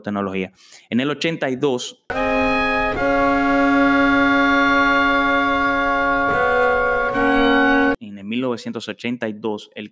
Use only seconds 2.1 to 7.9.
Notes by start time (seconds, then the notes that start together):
2.10 C4 G#4 D#5 G#5
2.96 C#4 C#5 F5
6.32 B3
7.13 A#3 C#4 F#5